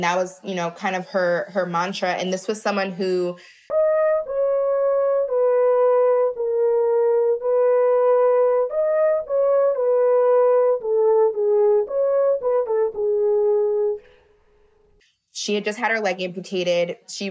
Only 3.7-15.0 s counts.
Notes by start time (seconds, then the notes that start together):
3.70 D#5
4.26 C#5
5.28 B4
6.36 A#4
7.40 B4
8.70 D#5
9.26 C#5
9.75 B4
10.81 A4
11.33 G#4
11.87 C#5
12.41 B4
12.66 A4
12.94 G#4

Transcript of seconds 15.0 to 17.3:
she had just had her leg amputated. She